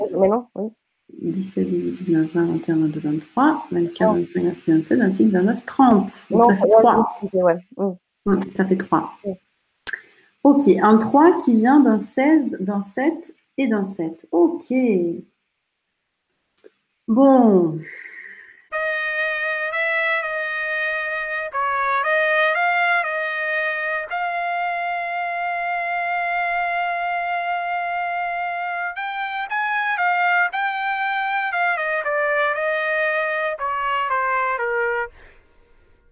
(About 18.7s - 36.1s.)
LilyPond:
\new Staff \with { instrumentName = "trumpet" } { \time 4/4 \tempo 4 = 117 dis''2 e''4 dis''4~ | dis''4. cis''4 dis''4 f''8~ | f''8 dis''2 f''4.~ | f''1~ |
f''1 | g''4 gis''4 f''4 g''4~ | g''4 f''8 dis''8 d''4 dis''4~ | dis''4 cis''4 c''4 ais'4 | }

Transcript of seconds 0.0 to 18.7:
Mais non, oui. 17, 18, 19, 20, 21, 22, 23, 24, Non. 25, 26, 27, 28, 29, 30. Donc non, ça fait ouais, 3. oui, ouais. Ça fait 3. Oui. Ok, un 3 qui vient d'un 16, d'un 7 et d'un 7. Ok. Bon.